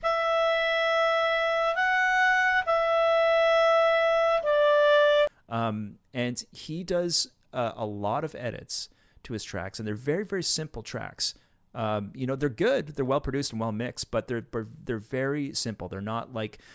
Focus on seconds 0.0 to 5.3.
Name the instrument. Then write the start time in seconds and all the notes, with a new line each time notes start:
clarinet
0.02 E5
1.75 F#5
2.66 E5
4.42 D5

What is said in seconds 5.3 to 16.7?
Um, and he does uh, a lot of edits to his tracks, and they're very very simple tracks. Um, you know, they're good, they're well produced and well mixed, but they're they're, very simple. They're not like